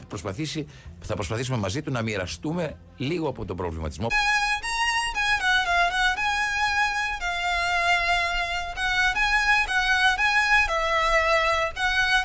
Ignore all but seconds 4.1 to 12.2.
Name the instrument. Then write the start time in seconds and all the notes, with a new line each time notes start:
violin
4.10 G#5
4.62 A#5
5.14 G#5
5.40 F#5
5.65 F5
5.90 F#5
6.16 G#5
7.20 F5
8.76 F#5
9.14 G#5
9.67 F#5
10.17 G#5
10.68 E5
11.76 F#5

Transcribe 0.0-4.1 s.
προσπαθήσει, θα προσπαθήσουμε μαζί του να μοιραστούμε λίγο από τον προβληματισμό